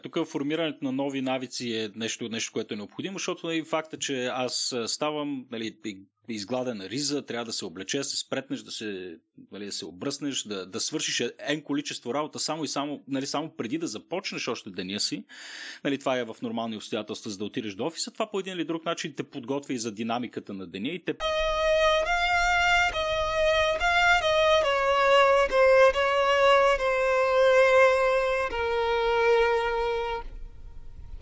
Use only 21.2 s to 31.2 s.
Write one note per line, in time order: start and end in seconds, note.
21.20 22.05 D#5
22.05 22.91 F5
22.93 23.78 D#5
23.80 24.21 F5
24.21 24.62 D#5
24.62 25.48 C#5
25.50 25.93 C5
25.93 26.78 C#5
26.78 28.49 C5
28.50 30.22 A#4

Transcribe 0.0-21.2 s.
Тук формирането на нови навици е нещо, нещо което е необходимо, защото нали, факта, че аз ставам нали, изгладена риза, трябва да се облече, да се спретнеш, да се, нали, да се обръснеш, да, да свършиш ен количество работа само и само, нали, само преди да започнеш още деня си. Нали, това е в нормални обстоятелства, за да отидеш до офиса. Това по един или друг начин те подготвя и за динамиката на деня и те